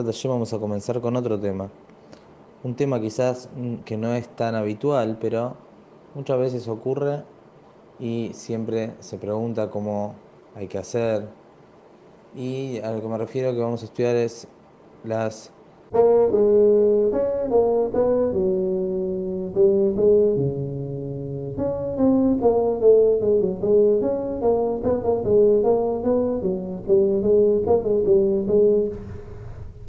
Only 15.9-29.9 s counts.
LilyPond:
\new Staff \with { instrumentName = "tuba" } { \time 4/4 \tempo 4 = 148 ais4 gis2 cis'4 | ais4 b4 fis2~ | fis4 g4 gis4 cis4~ | cis2 cis'4 c'4 |
ais4 a4 gis8 fis8 gis4 | cis'4 ais4 b8 ais8 gis4 | ais4 b4 fis4 g4 | gis4 ais8 gis8 g4 gis4 | }